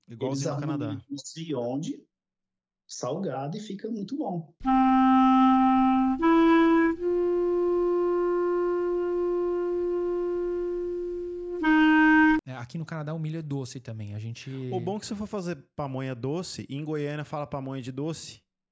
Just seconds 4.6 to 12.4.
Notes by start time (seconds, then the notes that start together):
4.64 C4
6.19 E4
6.94 F4
11.61 D#4